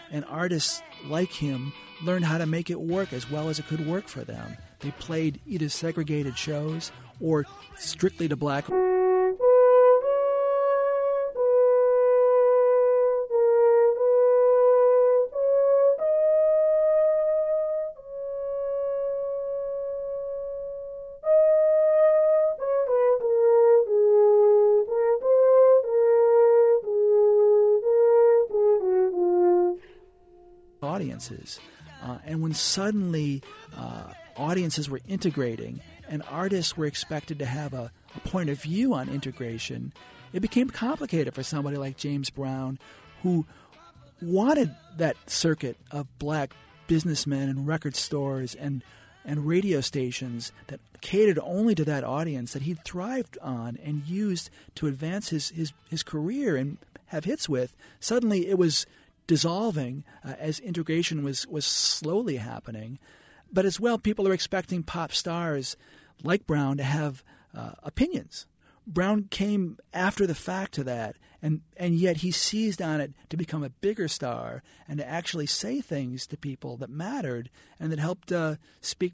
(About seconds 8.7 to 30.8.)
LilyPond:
\new Staff \with { instrumentName = "horn" } { \time 4/4 \tempo 4 = 91 fis'4 b'4 cis''2 | b'2. ais'4 | b'2 cis''4 dis''4~ | dis''2 cis''2~ |
cis''2. dis''4~ | dis''4 cis''8 b'8 ais'4 gis'4~ | gis'8 ais'8 c''4 ais'4. gis'8~ | gis'4 ais'4 gis'8 fis'8 f'4 | }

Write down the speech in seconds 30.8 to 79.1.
audiences. Uh, and when suddenly uh, audiences were integrating and artists were expected to have a, a point of view on integration, it became complicated for somebody like James Brown who wanted that circuit of black businessmen and record stores and and radio stations that catered only to that audience that he thrived on and used to advance his his, his career and have hits with. Suddenly, it was dissolving uh, as integration was was slowly happening. But as well, people are expecting pop stars like Brown to have uh, opinions Brown came after the fact to that, and, and yet he seized on it to become a bigger star and to actually say things to people that mattered and that helped uh, speak